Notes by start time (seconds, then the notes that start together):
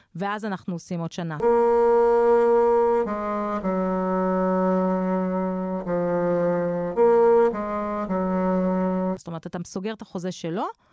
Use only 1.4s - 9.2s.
1.40 A#3
3.05 G#3
3.62 F#3
5.85 F3
6.95 A#3
7.52 G#3
8.08 F#3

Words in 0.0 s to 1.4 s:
ואז אנחנו עושים עוד שנה.